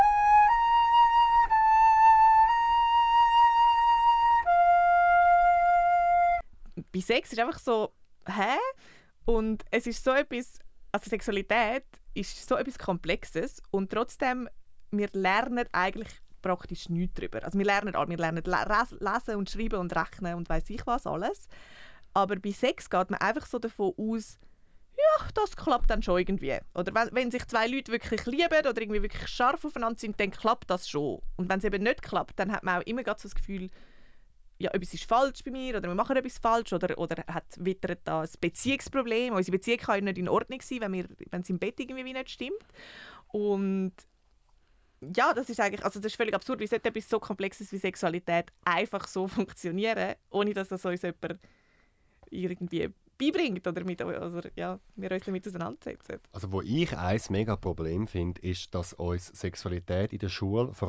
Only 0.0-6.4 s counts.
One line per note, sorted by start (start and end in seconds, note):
0.00 0.48 G#5
0.48 1.46 A#5
1.49 2.46 A5
2.46 4.43 A#5
4.44 6.41 F5